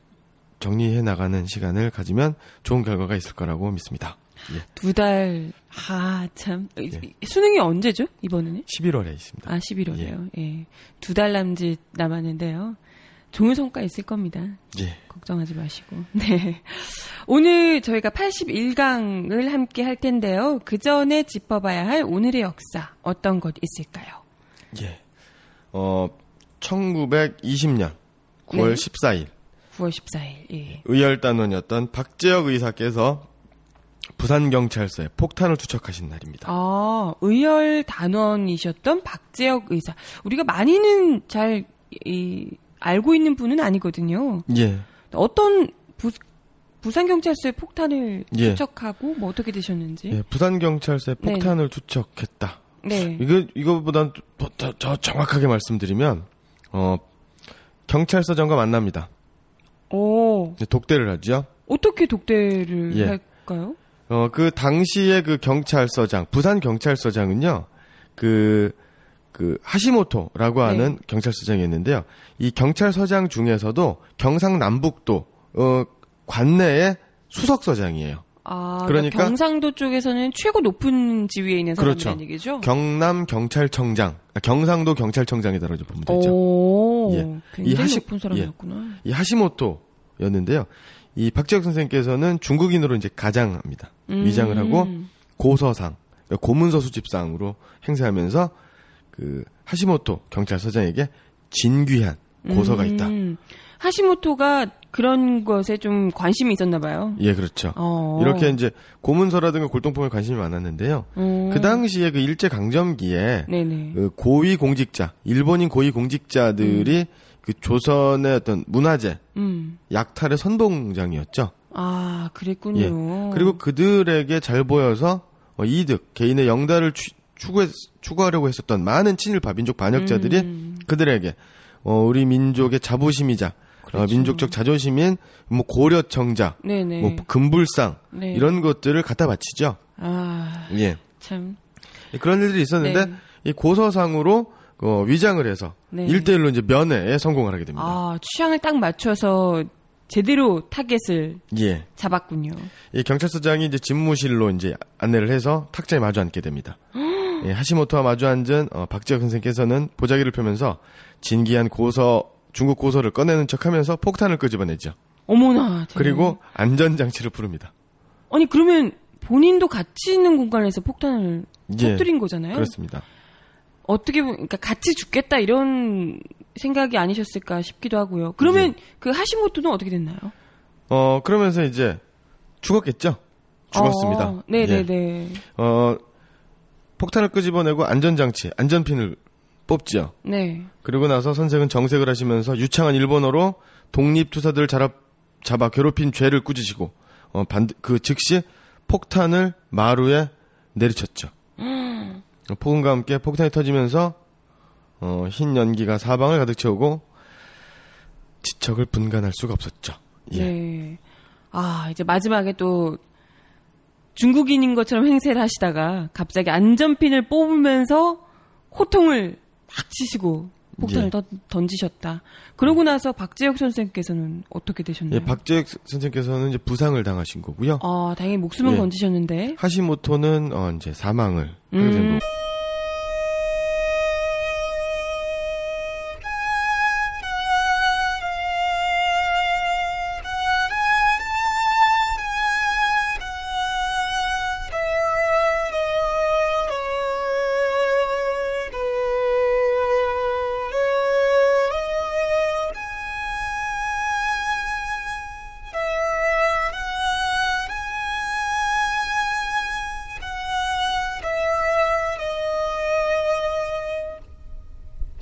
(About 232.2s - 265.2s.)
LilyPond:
\new Staff \with { instrumentName = "violin" } { \time 4/4 \tempo 4 = 60 dis''1 | gis''4 fis''4 f''2 | fis''8 gis''8 a''4 gis''4 fis''4~ | fis''8 e''4 dis''4 cis''4.~ |
cis''8 b'2 cis''4 dis''8~ | dis''8 gis''2. e''8~ | e''8 fis''4 gis''2~ gis''8 | fis''4 e''4 dis''2 | }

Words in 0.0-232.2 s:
정리해 나가는 시간을 가지면 좋은 결과가 있을 거라고 믿습니다. 예. 두 달, 아, 참. 예. 수능이 언제죠? 이번에는? 11월에 있습니다. 아, 11월에요. 예. 두달 남짓 남았는데요. 좋은 성과 있을 겁니다. 예. 걱정하지 마시고. 네. 오늘 저희가 81강을 함께 할 텐데요. 그 전에 짚어봐야 할 오늘의 역사 어떤 것 있을까요? 예. 어, 1920년 9월 네. 14일 9월 14일. 예. 의열단원이었던 박재혁 의사께서 부산경찰서에 폭탄을 투척하신 날입니다. 아, 의열 단원이셨던 박재혁 의사. 우리가 많이는 잘 이, 알고 있는 분은 아니거든요. 예. 어떤 부, 부산경찰서에 폭탄을 예. 투척하고 뭐 어떻게 되셨는지. 예, 부산경찰서에 네. 폭탄을 투척했다. 네. 이거, 이거보단 더, 더, 더 정확하게 말씀드리면, 어, 경찰서장과 만납니다. 오, 독대를 하죠. 어떻게 독대를 예. 할까요? 어, 그 당시에 그 경찰서장, 부산 경찰서장은요, 그, 그, 하시모토라고 하는 네. 경찰서장이었는데요. 이 경찰서장 중에서도 경상남북도, 어, 관내의 수석서장이에요. 아, 그러니까- 그러니까 경상도 쪽에서는 최고 높은 지위에 있는 그렇죠. 사람이라는 얘기죠? 경남 경찰청장, 아, 경상도 경찰청장이다라고 보면 되죠. 오, 예. 굉장히 이 하시- 높은 사람이었구나. 이 하시모토였는데요. 이 박재혁 선생님께서는 중국인으로 이제 가장합니다. 음. 위장을 하고 고서상, 그러니까 고문서 수집상으로 행세하면서 그 하시모토 경찰서장에게 진귀한 고서가 있다. 음, 하시모토가 그런 것에 좀 관심이 있었나 봐요. 예, 그렇죠. 어. 이렇게 이제 고문서라든가 골동품에 관심이 많았는데요. 음. 그 당시에 그 일제 강점기에. 그 고위 공직자, 일본인 고위 공직자들이 그 조선의 어떤 문화재 음. 약탈의 선봉장이었죠. 아, 그랬군요. 예. 그리고 그들에게 잘 보여서 어, 이득, 개인의 영달을 추, 추구해, 추구하려고 했었던 많은 친일파 민족 반역자들이 음. 그들에게 어, 우리 민족의 자부심이자 어, 그렇죠. 민족적 자존심인 뭐 고려청자, 네네. 뭐 금불상 네. 이런 것들을 갖다 바치죠. 아, 예. 참. 그런 일들이 있었는데 네. 이 고서상으로 어, 위장을 해서 네. 일 1대1로 이제 면회에 성공을 하게 됩니다. 아, 취향을 딱 맞춰서 제대로 타겟을 예. 잡았군요. 이 경찰서장이 이제 집무실로 이제 안내를 해서 탁자에 마주 앉게 됩니다. 예, 하시모토와 마주 앉은 어, 박재혁 선생께서는 보자기를 펴면서 진기한 고서 중국 고서를 꺼내는 척하면서 폭탄을 끄집어내죠. 어머나. 대단해. 그리고 안전 장치를 부릅니다. 아니 그러면 본인도 같이 있는 공간에서 폭탄을 예, 터뜨린 거잖아요. 그렇습니다. 어떻게 보면 그러니까 같이 죽겠다 이런 생각이 아니셨을까 싶기도 하고요. 그러면 그 하시모토는 어떻게 됐나요? 어 그러면서 이제 죽었겠죠. 죽었습니다. 어, 네네네. 어 폭탄을 끄집어내고 안전장치, 안전핀을 뽑죠. 네. 그리고 나서 선생은 정색을 하시면서 유창한 일본어로 독립투사들을 잡아, 잡아 괴롭힌 죄를 꾸짖으시고 어, 반, 그 즉시 폭탄을 마루에 내리쳤죠. 폭음과 함께 폭탄이 터지면서 어, 흰 연기가 사방을 가득 채우고 지척을 분간할 수가 없었죠. 예. 네. 아, 이제 마지막에 또 중국인인 것처럼 행세를 하시다가 갑자기 안전핀을 뽑으면서 호통을 막 치시고 폭탄을 예. 던- 던지셨다. 그러고 나서 박재혁 선생께서는 어떻게 되셨나요? 예, 박재혁 선생께서는 이제 부상을 당하신 거고요. 아, 다행히 목숨은 예. 건지셨는데. 하시모토는 어, 이제 사망을 하게 된 음.